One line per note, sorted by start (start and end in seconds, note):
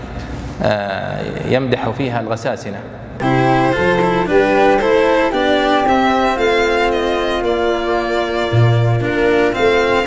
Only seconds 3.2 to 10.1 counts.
3.20 3.73 C3
3.20 3.72 E4
3.20 3.73 G4
3.20 4.27 C5
3.72 4.28 F3
3.72 3.98 F4
3.72 4.27 A4
4.01 4.26 E4
4.26 4.79 G3
4.26 4.78 D4
4.26 4.81 G4
4.26 4.78 B4
4.78 5.31 A3
4.78 5.32 E4
4.78 5.31 A4
4.78 5.31 C5
5.31 5.84 B3
5.31 5.84 D4
5.31 6.35 G4
5.31 5.86 D5
5.84 6.37 C4
5.84 7.44 C4
5.84 6.38 E5
6.35 7.41 A3
6.35 10.03 F4
6.35 6.90 F5
6.91 7.43 D#5
7.41 8.46 A#3
7.41 9.00 A#3
7.41 9.01 D5
8.51 9.02 A#2
9.00 9.55 A#3
9.00 9.52 D4
9.00 9.54 A#4
9.52 10.06 A3
9.52 10.05 C4
9.52 10.06 F5